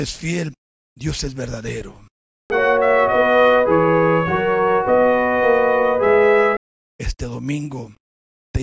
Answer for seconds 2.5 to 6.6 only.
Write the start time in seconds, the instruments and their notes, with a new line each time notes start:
2.50 tuba A#3, trombone F#4, horn C#5, trumpet F#5
2.80 trumpet E5
3.08 tuba B3, horn B4, trumpet D#5
3.65 tuba E3, trombone G#4, trumpet C#5
4.26 tuba F#3, trombone F#4, horn A#4
4.85 tuba B3, horn B4, trumpet D#5
5.43 tuba A#3
5.98 tuba G#3, trombone G#4, trumpet E5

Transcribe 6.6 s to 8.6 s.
Este domingo te